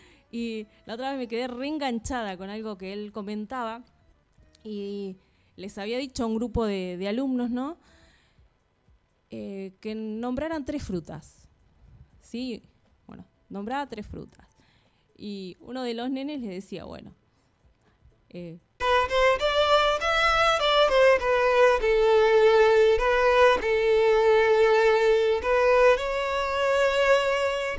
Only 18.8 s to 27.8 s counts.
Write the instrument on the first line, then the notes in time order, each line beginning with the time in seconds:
violin
18.80 B4
19.08 C5
19.39 D5
20.00 E5
20.59 D5
20.88 C5
21.20 B4
21.81 A4
22.98 B4
23.61 A4
25.42 B4
25.97 C#5